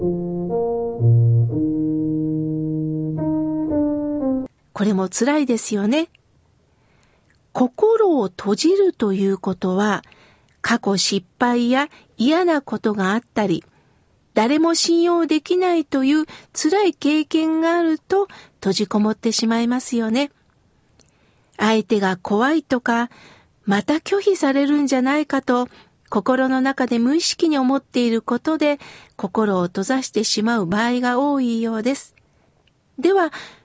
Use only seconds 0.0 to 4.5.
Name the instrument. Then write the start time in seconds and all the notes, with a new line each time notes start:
tuba
0.00 F3
0.49 A#3
0.98 A#2
1.51 D#3
3.17 D#4
3.70 D4
4.19 C4